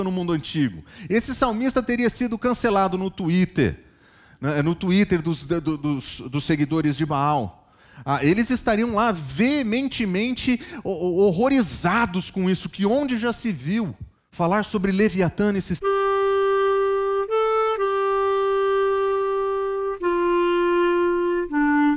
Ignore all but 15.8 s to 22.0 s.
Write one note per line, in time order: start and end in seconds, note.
15.82 17.28 G4
17.28 17.77 A4
17.77 19.98 G4
20.00 21.48 F4
21.48 21.97 D4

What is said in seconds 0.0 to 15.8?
no mundo antigo. Esse salmista teria sido cancelado no Twitter, né, no Twitter dos, dos, dos seguidores de Baal. Ah, eles estariam lá veementemente horrorizados com isso, que onde já se viu falar sobre Leviatã nesses